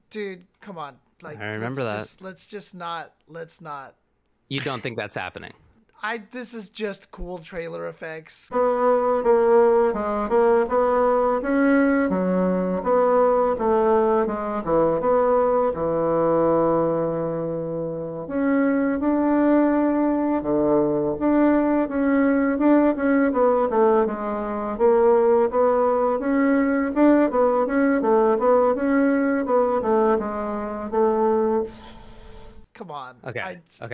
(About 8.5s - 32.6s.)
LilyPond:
\new Staff \with { instrumentName = "bassoon" } { \time 4/4 \tempo 4 = 83 b4 ais4 gis8 ais8 b4 | cis'4 fis4 b4 a4 | gis8 e8 b4 e2~ | e4. cis'4 d'4.~ |
d'8 d4 d'4 cis'4 d'8 | cis'8 b8 a8 gis4 ais4 b8~ | b8 cis'4 d'8 b8 cis'8 a8 b8 | cis'4 b8 a8 gis4 a4 | }